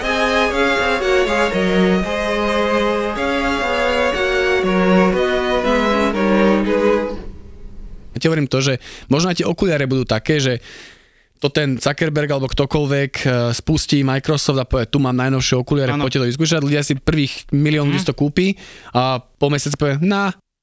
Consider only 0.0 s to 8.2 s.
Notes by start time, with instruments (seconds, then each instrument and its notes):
0.00 cello C4, viola G#4, violin D#5 G#5
0.49 cello C#4, violin C#5 F5
0.79 cello C4
1.00 cello A#3, viola F#4, violin F#5
1.25 cello G#3, viola G#4, violin F5
1.50 cello F#3, viola A#4, violin D#5
2.03 cello G#3, viola G#4, violin C5
3.15 cello C#4, violin C#5 F5
3.61 cello B3
4.13 cello A#3, viola F#4, violin F#5
4.62 cello F#3, violin A#4 C#5
5.12 cello B3, violin B4 D#5
5.63 cello G#3, viola B3, violin E5
5.91 viola C#4
6.11 cello G3, viola D#4, violin A#4 C#5
6.65 cello G#3, violin G#4 B4